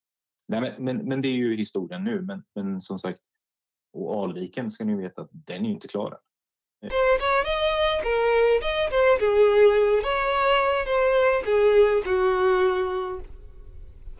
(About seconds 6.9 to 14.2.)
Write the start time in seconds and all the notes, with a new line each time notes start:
6.90 C5
7.19 C#5
7.44 D#5
8.03 A#4
8.61 D#5
8.90 C5
9.19 G#4
10.03 C#5
10.86 C5
11.45 G#4
12.05 F#4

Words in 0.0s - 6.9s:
nej, men, men, men, det är ju historien nu. Men, men som sagt, och Alviken ska ni veta att den är ju inte klar än.